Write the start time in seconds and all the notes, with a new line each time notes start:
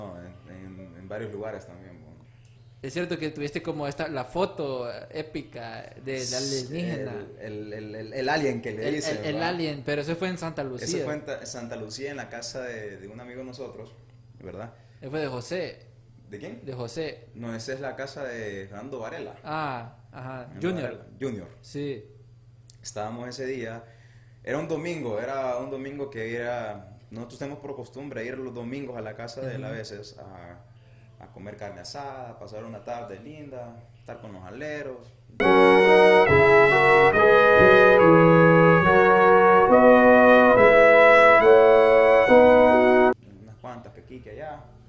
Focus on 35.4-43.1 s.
35.40 F#3 C#4 A#4 F#5
35.84 D#4
36.25 C#3 E4 G#4 E5
36.71 F#4 A#4
37.12 G#3 G#4 B4 D#5
37.59 F#3
37.98 E3 C#5
38.81 F#3 F#4 A#4
39.68 B3 B4 D#5
40.56 G#3 E4 E5
41.40 A3 C#5 F#5
42.28 B3 D#4 B4
42.70 F#4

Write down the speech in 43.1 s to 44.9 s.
unas cuantas que aquí, que allá,